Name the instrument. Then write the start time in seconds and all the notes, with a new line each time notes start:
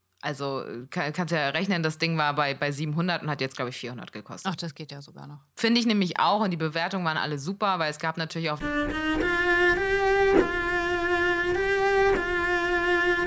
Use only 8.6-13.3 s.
cello
8.61 D4
8.90 D#4
9.21 F4
9.77 G4
10.40 F4
11.55 G4
12.16 F4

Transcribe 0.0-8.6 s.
Also kann, kannst ja rechnen, das Ding war bei, bei 700 und hat jetzt, glaube ich, 400 gekostet. Ach, das geht ja sogar noch. Finde ich nämlich auch und die Bewertungen waren alle super, weil es gab natürlich auch